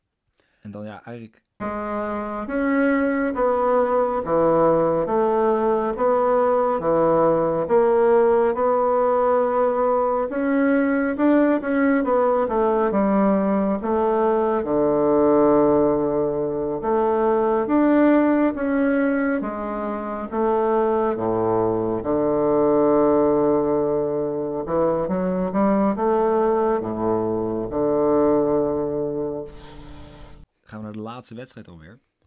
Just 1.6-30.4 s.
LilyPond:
\new Staff \with { instrumentName = "bassoon" } { \time 4/4 \tempo 4 = 69 gis4 cis'4 b4 e4 | a4 b4 e4 ais4 | b2 cis'4 d'8 cis'8 | b8 a8 g4 a4 d4~ |
d4. a4 d'4 cis'8~ | cis'8 gis4 a4 a,4 d8~ | d2~ d8 e8 fis8 g8 | a4 a,4 d2 | }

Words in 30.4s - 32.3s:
gaan we naar de laatste wedstrijd alweer.